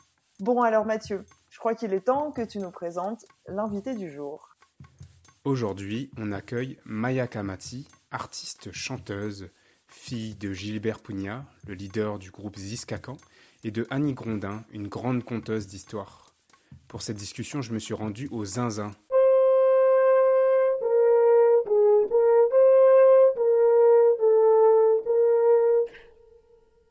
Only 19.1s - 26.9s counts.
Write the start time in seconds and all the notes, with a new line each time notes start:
19.10 C5
20.81 A#4
21.66 G#4
22.10 A#4
22.51 C5
23.36 A#4
24.19 A4
25.05 A#4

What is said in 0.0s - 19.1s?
Bon, alors Mathieu, je crois qu'il est temps que tu nous présentes l'invité du jour. Aujourd'hui, on accueille Maya Kamati, artiste chanteuse, fille de Gilbert Pugna, le leader du groupe Ziskakan, et de Annie Grondin, une grande conteuse d'histoire. Pour cette discussion, je me suis rendu au Zinzin.